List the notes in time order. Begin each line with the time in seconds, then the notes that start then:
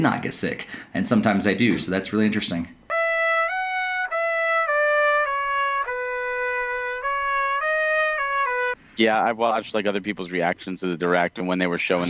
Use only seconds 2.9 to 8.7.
2.90 E5
3.49 F#5
4.10 E5
4.67 D5
5.25 C#5
5.86 B4
7.02 C#5
7.60 D#5
8.17 C#5
8.46 B4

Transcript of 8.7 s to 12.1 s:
Yeah, I watched like other people's reactions to the direct, and when they were showing